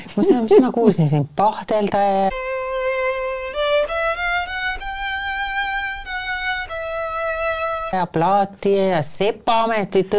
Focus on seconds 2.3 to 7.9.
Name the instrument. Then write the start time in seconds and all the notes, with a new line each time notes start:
violin
2.30 C5
3.53 D5
3.88 E5
4.16 F5
4.46 F#5
4.79 G5
6.04 F#5
6.69 E5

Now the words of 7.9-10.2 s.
ja plaatija ja sepaametit